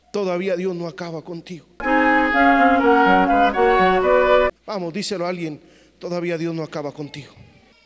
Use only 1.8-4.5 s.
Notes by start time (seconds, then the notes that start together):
1.80 C4 D#4 G#4 G#5
2.33 C#4 F5
2.57 C4
2.79 A#3 A#4 F#5
3.05 F#3
3.27 G#3 B4 F5
3.52 A#3 F#4 C#5 F#5
3.78 F#3
4.01 B3 B4 D5